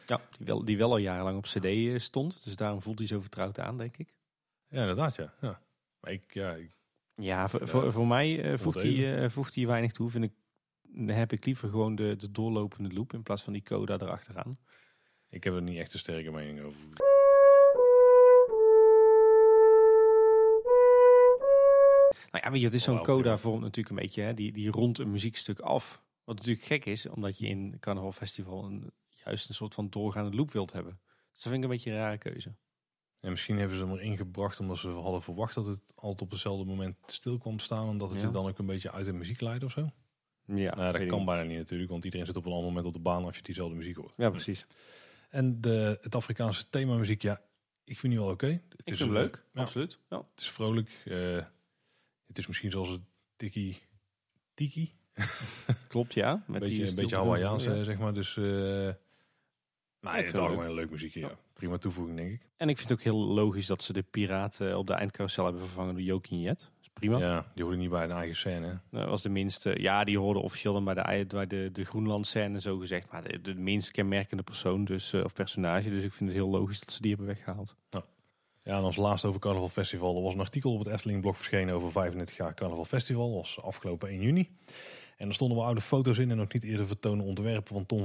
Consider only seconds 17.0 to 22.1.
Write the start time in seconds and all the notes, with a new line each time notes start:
17.00 C#5
17.75 B4
18.48 A4
20.65 B4
21.40 C#5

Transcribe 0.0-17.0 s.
Ja, die wel, die wel al jarenlang op cd eh, stond. Dus daarom voelt hij zo vertrouwd aan, denk ik. Ja, inderdaad, ja. ja. Maar ik, ja, ik, Ja, voor, voor, voor mij eh, voegt, hij, eh, voegt hij weinig toe. Vind ik, dan heb ik liever gewoon de, de doorlopende loop in plaats van die coda erachteraan. ik heb er niet echt een sterke mening over.